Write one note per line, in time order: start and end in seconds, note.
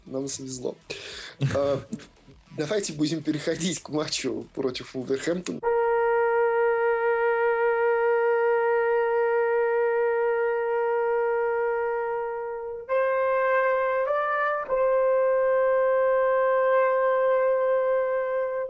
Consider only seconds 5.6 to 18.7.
5.62 12.87 A#4
12.87 14.06 C5
14.06 14.65 D5
14.68 18.69 C5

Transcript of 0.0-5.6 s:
Нам свезло. А, Давайте будем переходить к матчу против Вулверхэмптон.